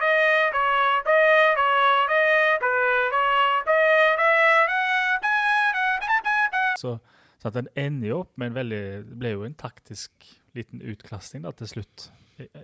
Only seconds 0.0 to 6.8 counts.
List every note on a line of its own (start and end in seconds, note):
0.00 0.52 D#5
0.52 1.03 C#5
1.05 1.56 D#5
1.56 2.07 C#5
2.08 2.59 D#5
2.61 3.11 B4
3.11 3.63 C#5
3.66 4.17 D#5
4.17 4.67 E5
4.67 5.19 F#5
5.21 5.73 G#5
5.73 5.99 F#5
6.00 6.08 G#5
6.08 6.21 A5
6.24 6.49 G#5
6.52 6.76 F#5